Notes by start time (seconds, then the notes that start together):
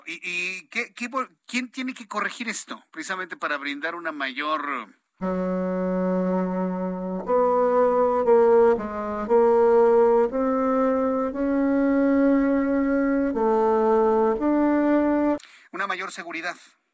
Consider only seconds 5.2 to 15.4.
5.20 F#3
7.25 B3
8.24 A#3
8.77 G#3
9.27 A#3
10.30 C4
11.32 C#4
13.34 A3
14.38 D4